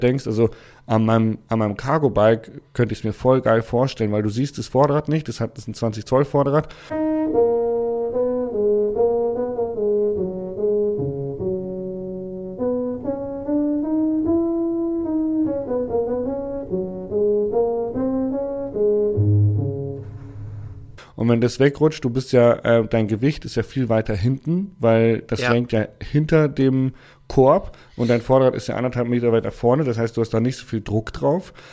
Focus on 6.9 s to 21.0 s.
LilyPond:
\new Staff \with { instrumentName = "tuba" } { \time 4/4 \tempo 4 = 147 dis'4 ais2 b4 | gis4 ais4 b8 ais8 gis4 | fis4 gis4 cis4 fis4~ | fis2 b4 cis'4 |
d'4 dis'4 e'2 | dis'4 cis'8 b8 ais8 b8 cis'4 | fis4 gis4 ais4 c'4 | cis'4 gis4 gis,4 cis4 | }